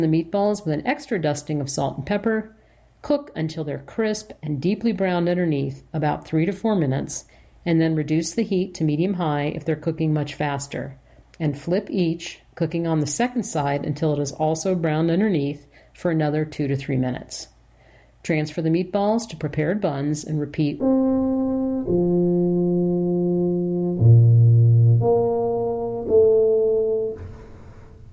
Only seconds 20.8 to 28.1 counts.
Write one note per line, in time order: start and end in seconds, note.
20.80 21.85 C4
21.88 23.98 F3
23.99 25.01 A#2
25.01 26.06 A#3
26.08 27.13 A3